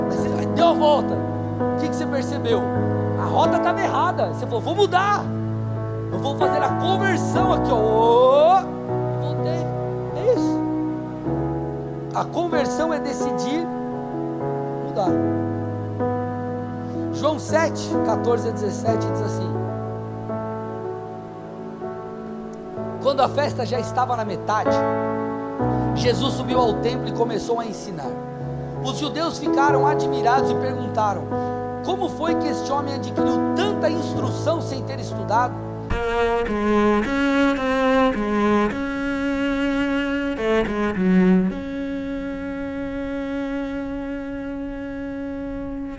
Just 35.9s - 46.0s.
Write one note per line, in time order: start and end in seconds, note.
35.90 36.45 A#3
36.48 37.04 G#3
37.05 37.56 C#4
37.56 38.12 C4
38.14 38.70 G#3
38.71 40.37 C#4
40.37 40.65 A3
40.66 40.94 G#3
40.95 41.50 F#3
41.50 45.98 C#4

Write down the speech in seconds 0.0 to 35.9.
Aí você aí deu a volta. O que, que você percebeu? A rota estava errada. Você falou, vou mudar. Eu vou fazer a conversão aqui, ó. Voltei. É isso. A conversão é decidir mudar. João 7, 14 a 17 diz assim: Quando a festa já estava na metade, Jesus subiu ao templo e começou a ensinar. Os judeus ficaram admirados e perguntaram: Como foi que este homem adquiriu tanta instrução sem ter estudado?